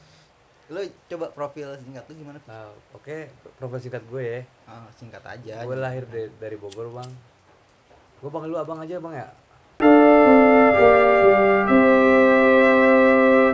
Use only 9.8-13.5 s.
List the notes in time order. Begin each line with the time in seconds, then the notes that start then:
9.80 D4 A4 D5 F5
10.24 C4
10.74 A#3 G4
11.22 G3
11.66 C4 C5 E5